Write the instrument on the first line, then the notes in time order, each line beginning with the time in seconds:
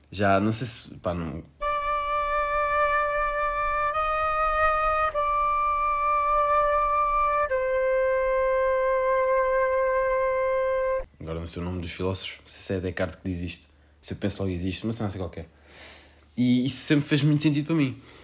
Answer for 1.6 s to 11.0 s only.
flute
1.60 D5
3.93 D#5
5.13 D5
7.49 C5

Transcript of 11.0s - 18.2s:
agora não sei o nome dos filósofos, não sei se é Descartes que diz isto, se eu penso logo existe, mas não sei qualquer. E isso sempre fez muito sentido para mim.